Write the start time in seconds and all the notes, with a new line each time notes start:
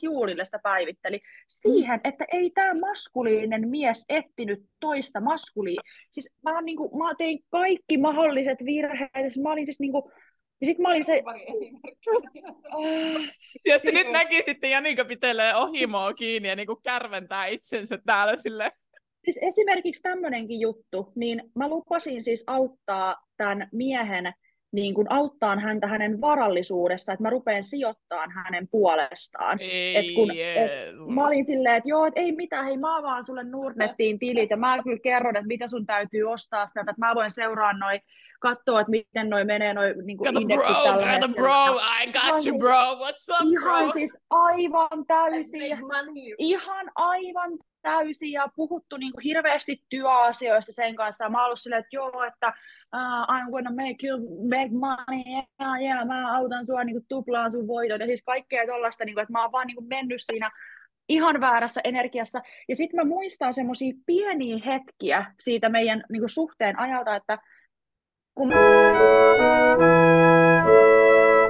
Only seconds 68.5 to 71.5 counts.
68.50 G#3 E4 B4 G#5
68.93 A3 C#5 F#5
69.38 B3 D#4 B4
69.76 E3 E4 G#5
70.62 A3 C#5 E5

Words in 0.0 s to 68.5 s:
Juulille sitä päivitteli. Siihen, että ei tämä maskuliinen mies etsinyt toista maskuliin. Siis mä, niinku, mä tein kaikki mahdolliset virheet. Siis mä olin siis niinku, ja sitten mä olin se... Jos te nyt näkisitte Janika pitelee ohimoa kiinni ja niinku kärventää itsensä täällä sille. Siis esimerkiksi tämmöinenkin juttu, niin mä lupasin siis auttaa tämän miehen niin kuin auttaa häntä hänen varallisuudessa, että mä rupean sijoittamaan hänen puolestaan. Ei, et kun, et, mä olin silleen, että joo, et ei mitään, hei mä vaan sulle Nordnettiin tilit ja mä kyllä kerron, että mitä sun täytyy ostaa sitä, että mä voin seuraa noin, katsoa, että miten noin menee noin niin kuin indeksit bro, tällä hetkellä. bro, I got ihan you siis bro, what's up bro? Ihan siis aivan täysin, ihan aivan täysin ja puhuttu niin kuin hirveästi työasioista sen kanssa. Mä oon ollut silleen, että joo, että uh, I'm gonna make you make money, yeah, yeah, mä autan sua niin kuin, tuplaan sun voitot, ja siis kaikkea tollaista, niin kuin, että mä oon vaan niin kuin, mennyt siinä ihan väärässä energiassa. Ja sitten mä muistan semmoisia pieniä hetkiä siitä meidän niin kuin, suhteen ajalta, että kun,